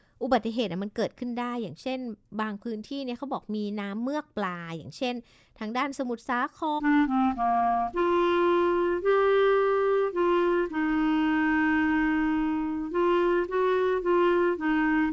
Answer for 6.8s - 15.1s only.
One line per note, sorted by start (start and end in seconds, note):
6.80 7.06 D4
7.06 7.34 C4
7.35 7.90 A#3
7.94 9.01 F4
9.01 10.12 G4
10.12 10.68 F4
10.70 12.90 D#4
12.90 13.46 F4
13.48 14.01 F#4
14.01 14.57 F4
14.57 15.12 D#4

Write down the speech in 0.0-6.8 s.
อุบัติเหตุอะมันเกิดขึ้นได้ อย่างเช่นบางพื้นที่เนี่ยเขาบอกมีน้ำเมือกปลา อย่างเช่นทางด้านสมุทรสาค